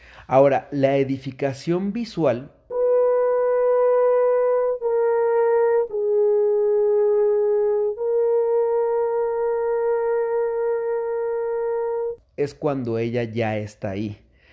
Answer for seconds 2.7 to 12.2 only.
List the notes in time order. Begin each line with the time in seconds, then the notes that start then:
2.70 B4
4.81 A#4
5.90 G#4
7.96 A#4